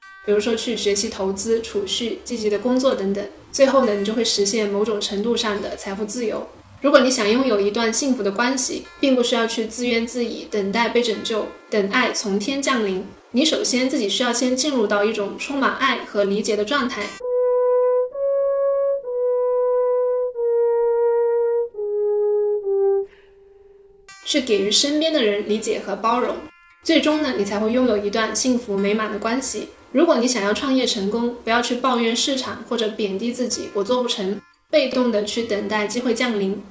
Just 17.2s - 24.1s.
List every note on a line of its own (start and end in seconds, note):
17.20 18.10 B4
18.11 19.01 C#5
19.03 20.34 B4
20.34 21.68 A#4
21.73 22.62 G#4
22.62 23.07 G4